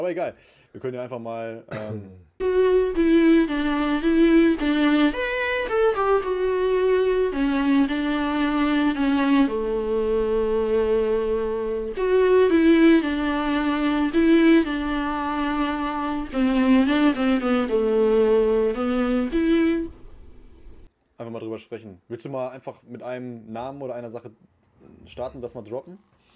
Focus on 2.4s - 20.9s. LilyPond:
\new Staff \with { instrumentName = "viola" } { \time 4/4 \tempo 4 = 110 fis'4 e'4 d'4 e'4 | d'4 b'4 a'8 g'8 fis'4~ | fis'4 cis'4 d'2 | cis'4 a2.~ |
a4. fis'4 e'4 d'8~ | d'4. e'4 d'4.~ | d'4. c'4 d'8 c'8 b8 | a2 b4 e'4 | }